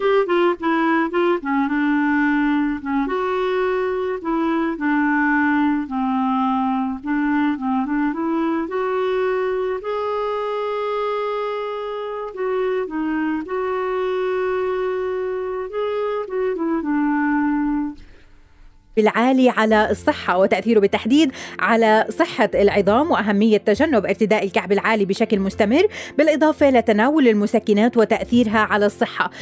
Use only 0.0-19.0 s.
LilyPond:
\new Staff \with { instrumentName = "clarinet" } { \time 4/4 \tempo 4 = 107 g'8 f'8 e'4 f'8 cis'8 d'4~ | d'4 cis'8 fis'2 e'8~ | e'8 d'2 c'4.~ | c'8 d'4 c'8 d'8 e'4 fis'8~ |
fis'4. gis'2~ gis'8~ | gis'2 fis'4 dis'4 | fis'1 | gis'4 fis'8 e'8 d'2 | }